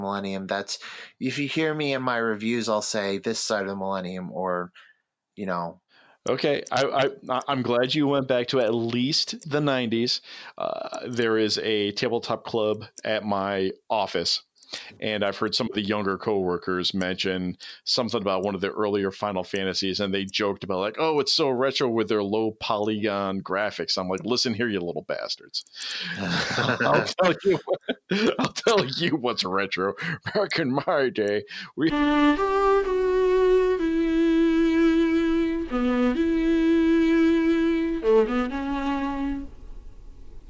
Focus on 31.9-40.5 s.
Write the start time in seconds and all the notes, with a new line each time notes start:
31.90 D4
32.37 G4
32.84 F#4
33.78 E4
35.70 B3
36.15 E4
38.02 A3
38.27 B3
38.49 C#4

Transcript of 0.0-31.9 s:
millennium. That's if you hear me in my reviews, I'll say this side of the millennium, or you know, Okay, I, I I'm glad you went back to at least the 90s. Uh, there is a tabletop club at my office, and I've heard some of the younger coworkers mention something about one of the earlier Final Fantasies, and they joked about like, "Oh, it's so retro with their low polygon graphics." I'm like, "Listen here, you little bastards! I'll tell you, I'll tell you what's retro. Back in my day, we